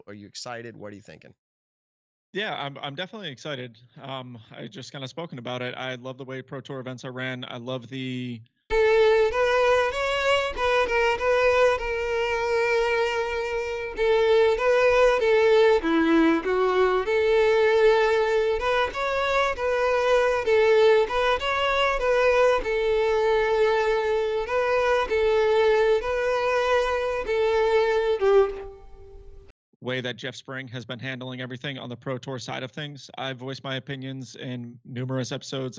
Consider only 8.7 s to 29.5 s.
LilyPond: \new Staff \with { instrumentName = "violin" } { \time 4/4 \tempo 4 = 97 a'4 b'4 cis''4 b'8 ais'8 | b'4 ais'2.~ | ais'8 a'4 b'4 a'4 e'8~ | e'8 fis'4 a'2~ a'8 |
b'8 cis''4 b'4. a'4 | b'8 cis''4 b'4 a'4.~ | a'4. b'4 a'4. | b'2 a'4. g'8 | }